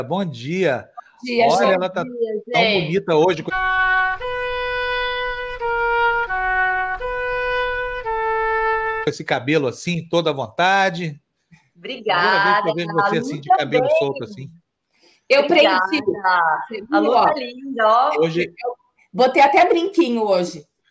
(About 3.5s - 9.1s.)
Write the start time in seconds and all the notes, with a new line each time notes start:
3.50 F#4
4.20 B4
5.60 A#4
6.27 F#4
6.99 B4
8.04 A4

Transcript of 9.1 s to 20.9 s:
esse cabelo assim, toda à vontade. Obrigada. Eu vejo você assim, de cabelo bem. solto assim. Eu preenchi. A lua tá linda, ó. Hoje... Eu botei até brinquinho hoje.